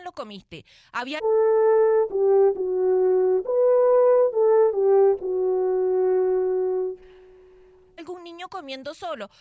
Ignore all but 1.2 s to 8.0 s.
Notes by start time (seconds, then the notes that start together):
1.20 A4
2.10 G4
2.55 F#4
3.45 B4
4.32 A4
4.73 G4
5.21 F#4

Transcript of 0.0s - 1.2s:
lo comiste? ¿Había